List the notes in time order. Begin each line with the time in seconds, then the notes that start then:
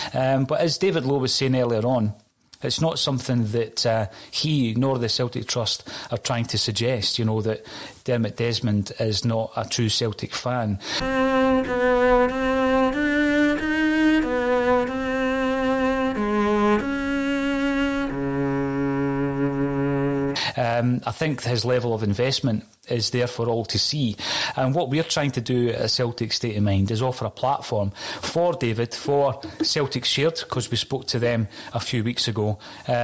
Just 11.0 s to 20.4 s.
11.00 C4
11.67 B3
12.29 C4
12.93 D4
13.59 D#4
14.23 B3
14.87 C4
16.15 G#3
16.79 C#4
18.10 C#3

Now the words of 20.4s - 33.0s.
Um, I think his level of investment is there for all to see. And what we're trying to do at Celtic State of Mind is offer a platform for David, for Celtic Shared, because we spoke to them a few weeks ago, uh,